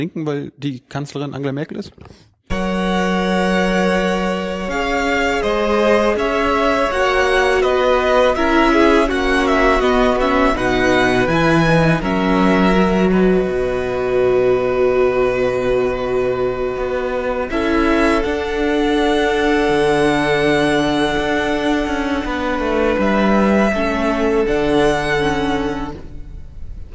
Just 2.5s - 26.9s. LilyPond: <<
  \new Staff \with { instrumentName = "violin" } { \time 4/4 \tempo 4 = 82 fis''2. f''4 | dis''4 e''4 fis''4 dis''4 | e''4 fis''8 e''8 dis''8 e''8 fis''4 | gis''4 e''4. dis''4.~ |
dis''1~ | dis''8 e''4 fis''2~ fis''8~ | fis''1 | e''2 fis''2 | }
  \new Staff \with { instrumentName = "violin" } { \time 4/4 cis''1 | c''4 cis''2 b'4 | ais'8 gis'8 fis'2 b'4~ | b'4 ais'4. b'4.~ |
b'1~ | b'8 a'2.~ a'8~ | a'2. b'4~ | b'4 a'2. | }
  \new Staff \with { instrumentName = "viola" } { \time 4/4 ais'2. gis'4~ | gis'2 fis'2 | e'4 cis'4 b8 cis'8 dis'4 | e'8 dis'8 cis'4 fis'2~ |
fis'1~ | fis'8 e'4 d'2~ d'8~ | d'1~ | d'4 cis'4 d'4 cis'4 | }
  \new Staff \with { instrumentName = "cello" } { \time 4/4 fis2. cis'4 | gis4 cis'4 ais4 b4 | cis'4 ais4 b4 b,4 | e4 fis2 b,4~ |
b,2.~ b,8 b8~ | b8 cis'4 d'2 d8~ | d4. d'4 cis'8 b8 a8 | g4 a4 d2 | }
>>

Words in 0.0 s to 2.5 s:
Linken, weil die Kanzlerin Angela Merkel ist?